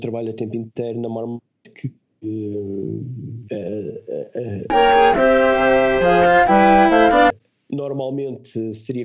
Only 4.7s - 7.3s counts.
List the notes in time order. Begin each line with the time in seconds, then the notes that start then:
4.70 A#3 A#4 C#5 G5
4.92 G#4
5.13 C4 G4 C5 E5
5.55 C3
5.99 F3 G#4 F5
6.25 F4
6.46 G3 E4 B4 G5
6.89 A3 C5 F5
7.09 B3 D4 D5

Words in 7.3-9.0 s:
uh, normalmente seria